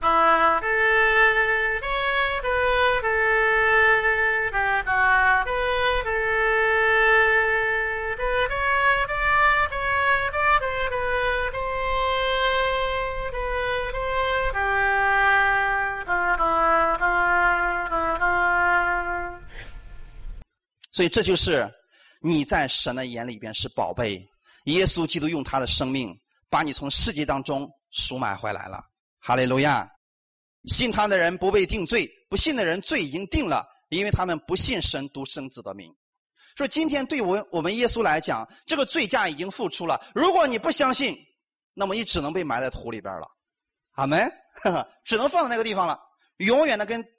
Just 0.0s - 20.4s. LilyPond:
\new Staff \with { instrumentName = "oboe" } { \time 4/4 \tempo 4 = 99 e'4 a'2 cis''4 | b'4 a'2~ a'8 g'8 | fis'4 b'4 a'2~ | a'4. b'8 cis''4 d''4 |
cis''4 d''8 c''8 b'4 c''4~ | c''2 b'4 c''4 | g'2~ g'8 f'8 e'4 | f'4. e'8 f'2 | }